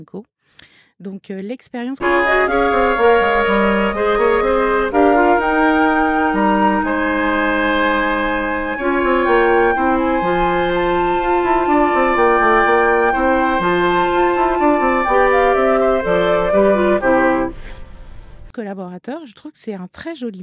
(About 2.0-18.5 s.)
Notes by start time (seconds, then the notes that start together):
2.00 C#3 F4 G#4 C#5
2.25 F#4 D#5
2.47 C#4 G#4 C#5 F5
2.71 C4
2.97 A#3 A#4
3.20 G#3
3.42 G3 D#5
3.93 G#3 G#4 C5
4.17 A#3 C#5
4.41 C4 C5
4.92 D4 G4 A#4 F5
5.15 F4
5.37 D#4 G5
6.33 G3 A#5
6.83 G#3 C5 G#5
8.77 C#4 F4 C#5
9.03 C4
9.24 A#3 G5
9.74 C4 E4 C5
9.99 G#5
10.21 F3 F4
10.74 A5
11.17 F4
11.43 E4
11.66 D4 D5
11.94 C4
12.16 A#3 G5
12.39 A3
12.65 A#3
13.12 C4 E4 C5
13.59 F3 F4 A5
14.13 F4
14.36 E4
14.59 D4 D5
14.80 C4
15.04 B3 G4 G5
15.31 F5
15.53 C4 E5
15.80 C5
16.01 F3 A4 D5
16.52 G3 G4 B4
16.74 F4
17.00 C3 E4 G4 C5